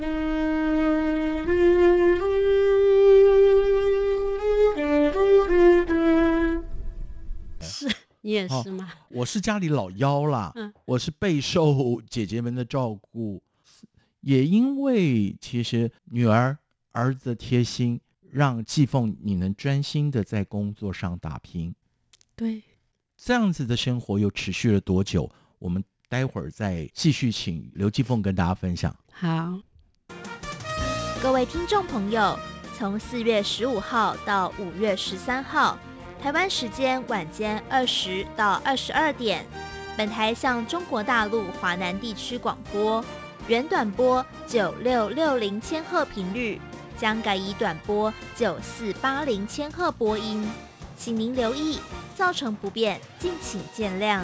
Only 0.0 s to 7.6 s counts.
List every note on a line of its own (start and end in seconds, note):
0.00 1.46 D#4
1.46 2.19 F4
2.20 4.39 G4
4.39 4.75 G#4
4.76 5.12 D4
5.13 5.48 G4
5.48 5.84 F4
5.88 6.61 E4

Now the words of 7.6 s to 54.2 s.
是。你也是吗？我是家里老幺啦，我是备受姐姐们的照顾，也因为其实女儿儿子的贴心，让季凤你能专心的在工作上打拼。对，这样子的生活又持续了多久？我们待会儿再继续，请刘继凤跟大家分享。好，各位听众朋友，从四月十五号到五月十三号。台湾时间晚间二十到二十二点，本台向中国大陆华南地区广播，原短波九六六零千赫频率将改以短波九四八零千赫播音，请您留意，造成不便，敬请见谅。